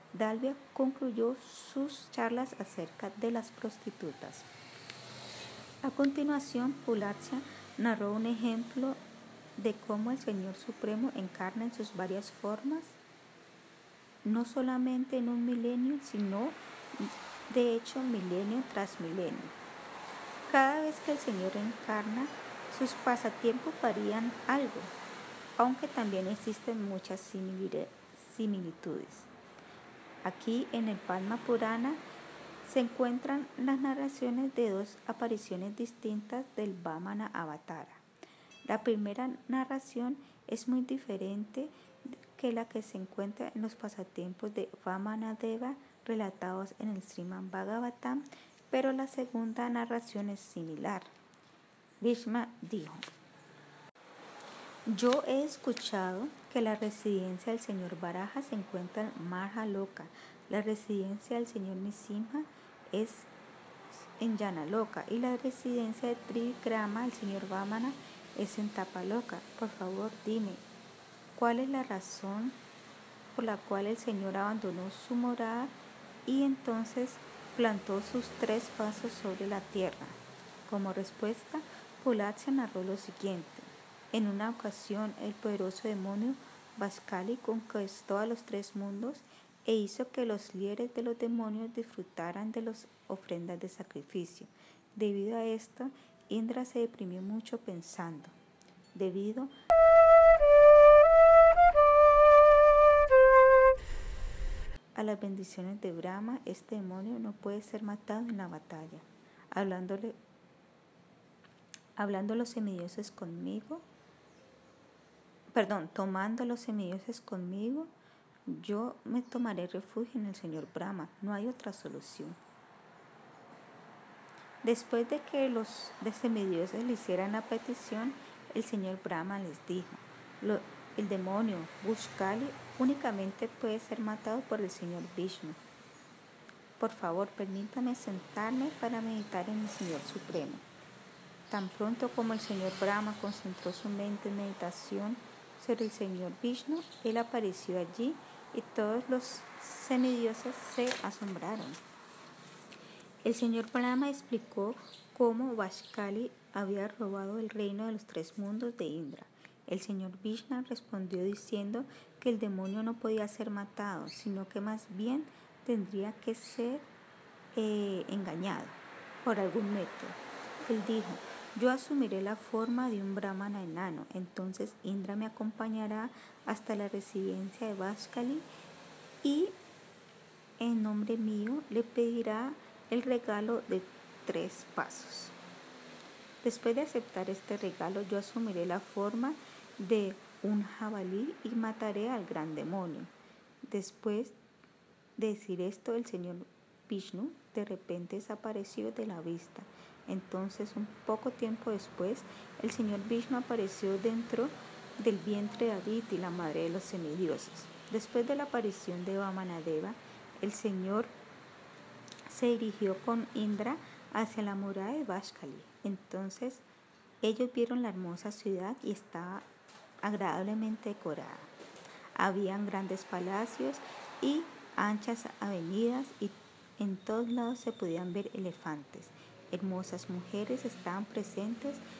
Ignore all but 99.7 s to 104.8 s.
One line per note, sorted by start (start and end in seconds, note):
99.70 100.37 E5
100.39 101.03 D5
101.03 101.53 E5
101.55 101.72 F5
101.73 103.08 D5
103.09 103.77 C5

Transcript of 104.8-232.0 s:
a las bendiciones de Brahma, este demonio no puede ser matado en la batalla. Hablándole, hablando los semidioses conmigo, perdón, tomando los semidioses conmigo, yo me tomaré refugio en el Señor Brahma. No hay otra solución. Después de que los semidioses le hicieran la petición, el señor Brahma les dijo, el demonio Bushkali únicamente puede ser matado por el señor Vishnu. Por favor, permítame sentarme para meditar en el Señor Supremo. Tan pronto como el señor Brahma concentró su mente en meditación sobre el señor Vishnu, él apareció allí y todos los semidioses se asombraron. El señor Brahma explicó cómo Vashkali había robado el reino de los tres mundos de Indra. El señor Vishnu respondió diciendo que el demonio no podía ser matado, sino que más bien tendría que ser eh, engañado por algún método. Él dijo, yo asumiré la forma de un brahmana enano, entonces Indra me acompañará hasta la residencia de Vashkali y en nombre mío le pedirá el regalo de tres pasos. Después de aceptar este regalo, yo asumiré la forma de un jabalí y mataré al gran demonio. Después de decir esto, el señor Vishnu de repente desapareció de la vista. Entonces, un poco tiempo después, el señor Vishnu apareció dentro del vientre de Aditi, la madre de los semidioses. Después de la aparición de Vamanadeva, el señor se dirigió con Indra hacia la muralla de Vashkali. Entonces ellos vieron la hermosa ciudad y estaba agradablemente decorada. Habían grandes palacios y anchas avenidas y en todos lados se podían ver elefantes. Hermosas mujeres estaban presentes